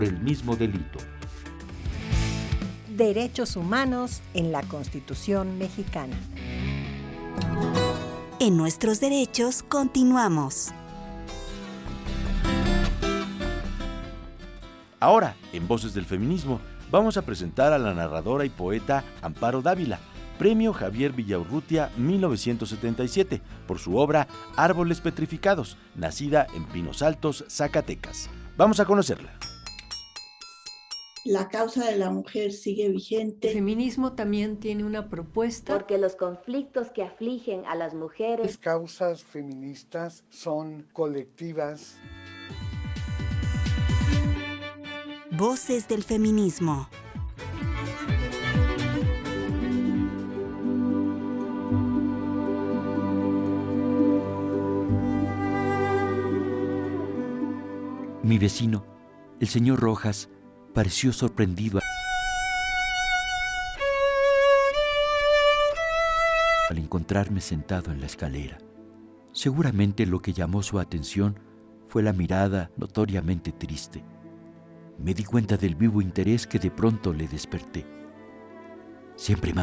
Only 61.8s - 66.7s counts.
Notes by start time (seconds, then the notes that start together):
61.80 F#5
63.79 C#5
64.73 D5
65.76 E5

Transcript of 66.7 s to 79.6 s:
al encontrarme sentado en la escalera. Seguramente lo que llamó su atención fue la mirada notoriamente triste. Me di cuenta del vivo interés que de pronto le desperté. Siempre me